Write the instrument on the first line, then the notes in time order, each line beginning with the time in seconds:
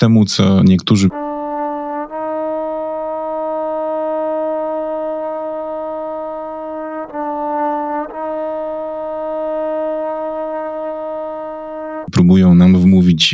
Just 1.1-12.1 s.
trombone
1.10 D4
2.08 D#4
7.09 D4
8.10 D#4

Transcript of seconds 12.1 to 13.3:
próbują nam wmówić,